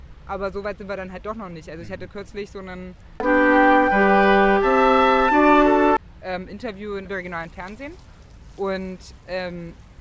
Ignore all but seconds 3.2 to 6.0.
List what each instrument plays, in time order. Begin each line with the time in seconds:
3.20 bassoon B3, clarinet D4, oboe G4, flute G5
3.90 bassoon G3, clarinet G4, oboe B4
4.61 bassoon C4, oboe E5, flute A5
5.30 bassoon D4, clarinet F#4, oboe D5
5.65 oboe A4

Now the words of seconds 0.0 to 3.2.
aber so weit sind wir dann halt doch noch nicht. Also ich hatte kürzlich so ein